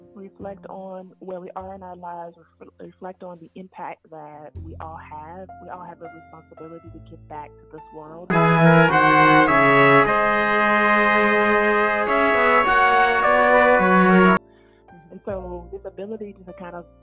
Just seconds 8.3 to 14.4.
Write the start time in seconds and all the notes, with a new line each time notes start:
8.30 E3 E4 G#4 G#5
8.64 A#4
8.88 D#3 F#4 C5 F#5
9.46 C#3 G#4 C#5 E5
10.05 G#3 C5 D#5
12.06 C#4 C#5 E5
12.34 B3
12.64 A#3 F#4 F#5
13.22 B3 D5
13.52 B4
13.79 F#3 C#5
14.09 A#4
14.23 E4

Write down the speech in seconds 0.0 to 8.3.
reflect on where we are in our lives, reflect on the impact that we all have. We all have a responsibility to give back to this world.